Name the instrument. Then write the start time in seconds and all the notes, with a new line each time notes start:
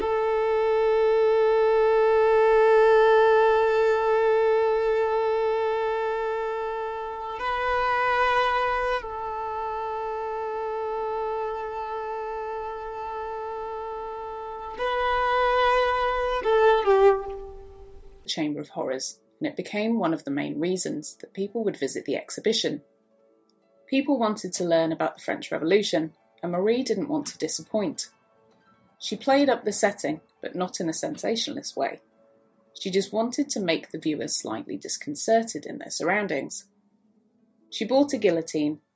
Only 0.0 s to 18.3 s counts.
violin
0.00 A4
7.39 B4
9.01 A4
14.78 B4
16.43 A4
16.84 G4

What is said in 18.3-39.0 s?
Chamber of Horrors, and it became one of the main reasons that people would visit the exhibition People wanted to learn about the French Revolution, and Marie didn't want to disappoint. She played up the setting, but not in a sensationalist way. She just wanted to make the viewers slightly disconcerted in their surroundings. She bought a guillotine